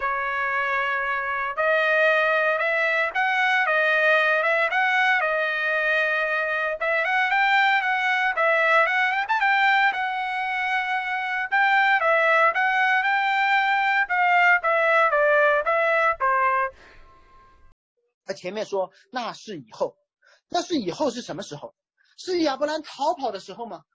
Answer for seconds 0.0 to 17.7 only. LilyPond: \new Staff \with { instrumentName = "trumpet" } { \time 4/4 \tempo 4 = 115 cis''2. dis''4~ | dis''4 e''4 fis''4 dis''4~ | dis''8 e''8 fis''4 dis''2~ | dis''4 e''8 fis''8 g''4 fis''4 |
e''4 fis''8 g''16 a''16 g''4 fis''4~ | fis''2 g''4 e''4 | fis''4 g''2 f''4 | e''4 d''4 e''4 c''4 | }